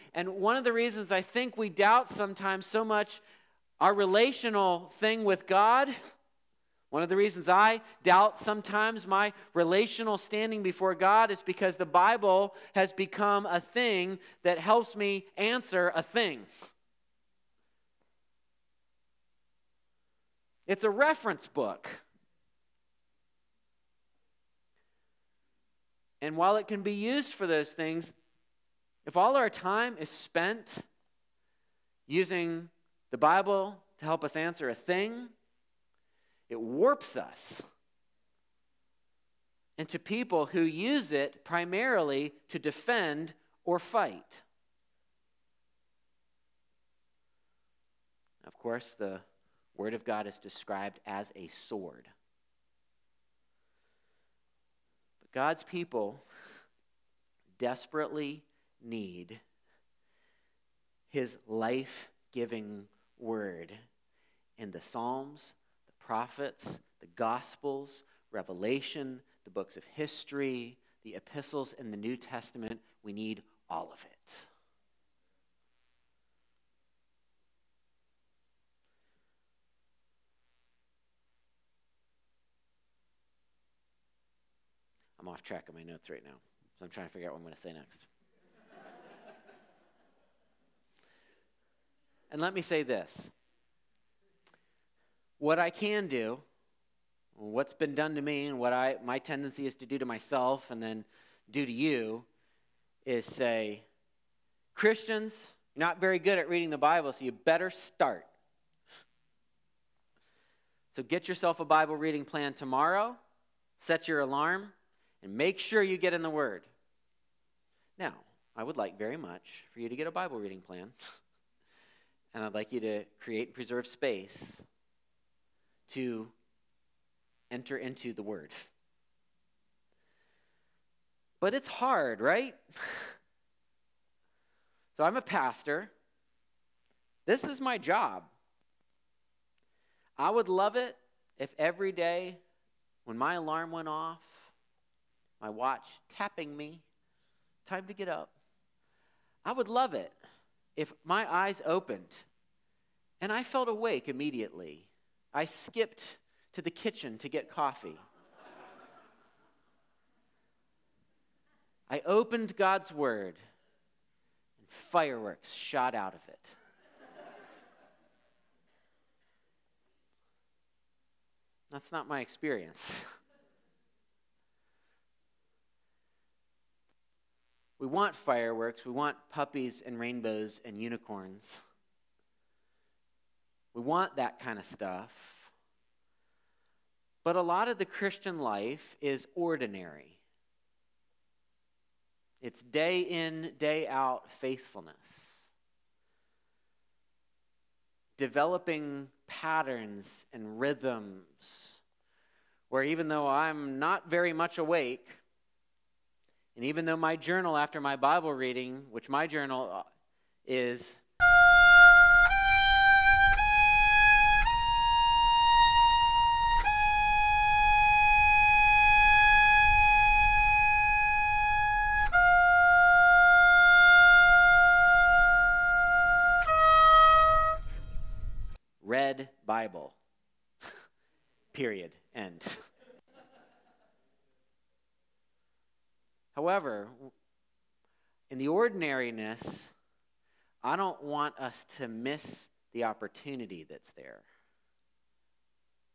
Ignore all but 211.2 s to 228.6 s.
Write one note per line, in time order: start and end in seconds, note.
211.20 212.29 F5
212.29 213.36 G5
213.36 214.45 G#5
214.45 216.63 A#5
216.63 222.09 G#5
222.11 226.46 F5
226.46 227.55 D#5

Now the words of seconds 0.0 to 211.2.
And one of the reasons I think we doubt sometimes so much our relational thing with God one of the reasons I doubt sometimes my relational standing before God is because the Bible has become a thing that helps me answer a thing. It's a reference book. And while it can be used for those things, if all our time is spent using the Bible to help us answer a thing, it warps us into people who use it primarily to defend or fight. Of course, the Word of God is described as a sword. But God's people desperately need His life giving Word in the Psalms prophets, the Gospels, Revelation, the books of history, the epistles in the New Testament. We need all of it. I'm off track of my notes right now, so I'm trying to figure out what I'm going to say next. and let me say this what I can do, what's been done to me, and what I, my tendency is to do to myself and then do to you, is say, Christians, you're not very good at reading the Bible, so you better start. So get yourself a Bible reading plan tomorrow, set your alarm, and make sure you get in the Word. Now, I would like very much for you to get a Bible reading plan, and I'd like you to create and preserve space to enter into the Word. But it's hard, right? so I'm a pastor. This is my job. I would love it if every day when my alarm went off, my watch tapping me, time to get up, I would love it if my eyes opened and I felt awake immediately I skipped to the kitchen to get coffee. I opened God's Word, and fireworks shot out of it. That's not my experience. we want fireworks, we want puppies and rainbows and unicorns. We want that kind of stuff. But a lot of the Christian life is ordinary. It's day in, day out faithfulness. Developing patterns and rhythms where even though I'm not very much awake, and even though my journal after my Bible reading, which my journal uh, is